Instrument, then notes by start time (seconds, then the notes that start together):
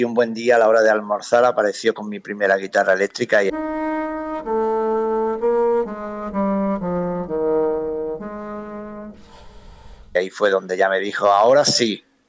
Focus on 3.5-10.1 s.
bassoon
3.50 D#4
4.44 A3
5.40 A#3
5.84 G#3
6.32 G3
6.79 F3
7.27 D#3
8.18 G#3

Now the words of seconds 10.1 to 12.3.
ahí fue donde ya me dijo, ahora sí,